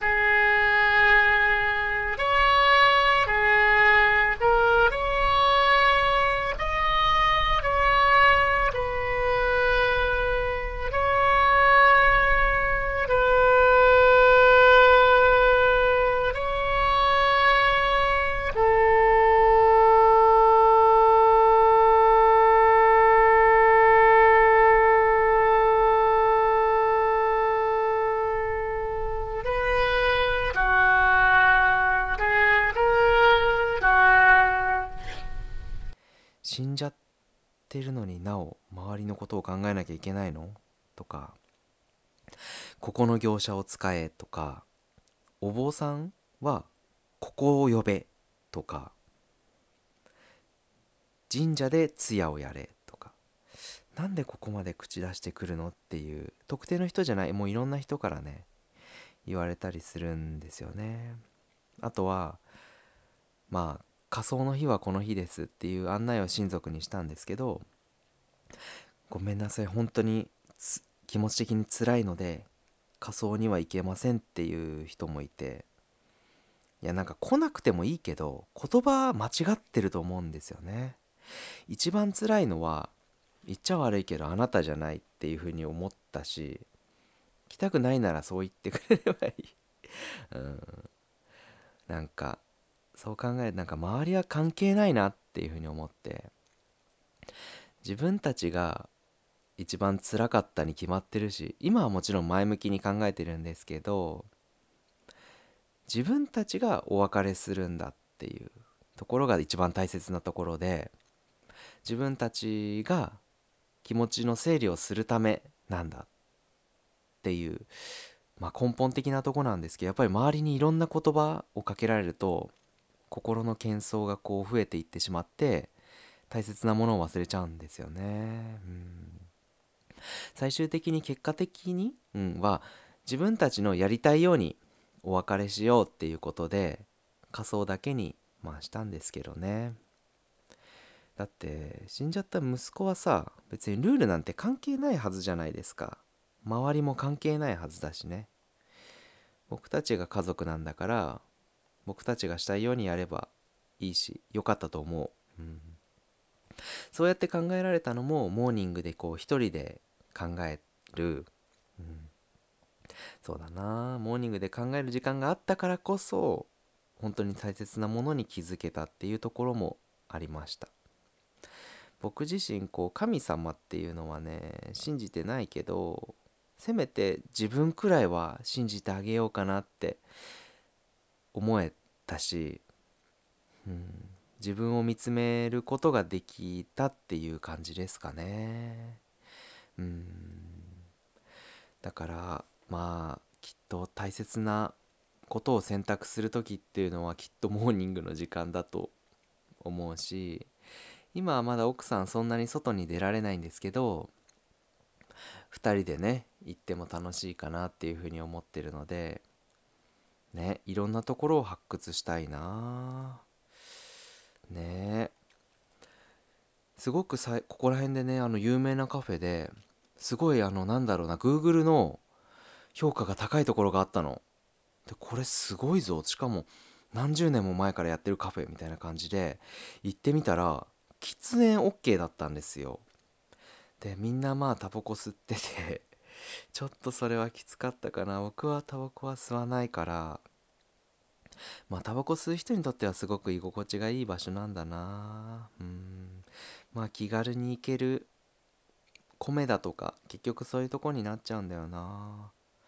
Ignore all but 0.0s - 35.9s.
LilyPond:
\new Staff \with { instrumentName = "oboe" } { \time 4/4 \tempo 4 = 55 gis'2 cis''4 gis'4 | ais'8 cis''4. dis''4 cis''4 | b'2 cis''2 | b'2. cis''4~ |
cis''4 a'2.~ | a'1~ | a'2. b'4 | fis'4. gis'8 ais'4 fis'4 | }